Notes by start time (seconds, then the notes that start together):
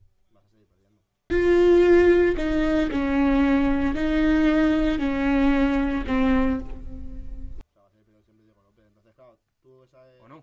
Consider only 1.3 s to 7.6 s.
1.30 F4
2.37 D#4
2.91 C#4
3.94 D#4
4.98 C#4
6.06 C4